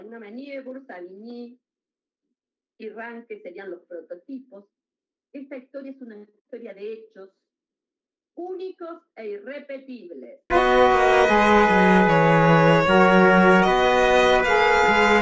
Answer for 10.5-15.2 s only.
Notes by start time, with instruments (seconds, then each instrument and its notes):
10.50 cello B3, saxophone F#4, trumpet B4, violin D#5
10.91 cello A#3
11.26 cello G#3, saxophone G#4
11.68 cello F#3
12.07 cello E3, violin C#5
12.86 cello F#3, saxophone F#4, trumpet A#4
13.62 cello B3, trumpet B4, violin D#5
14.43 cello A#3, saxophone G#4, violin F5
14.87 cello G#3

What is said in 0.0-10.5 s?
alguna manera, Savigny y Ranke serían los prototipos. Esta historia es una historia de hechos únicos e irrepetibles.